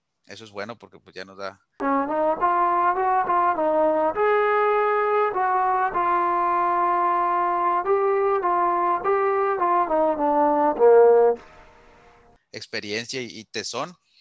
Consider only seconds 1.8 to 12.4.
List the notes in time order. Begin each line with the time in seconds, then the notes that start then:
1.80 C#4
2.07 D#4
2.40 F4
2.95 F#4
3.26 F4
3.55 D#4
4.14 G#4
5.33 F#4
5.93 F4
7.84 G4
8.41 F4
9.04 G4
9.58 F4
9.88 D#4
10.17 D4
10.77 A#3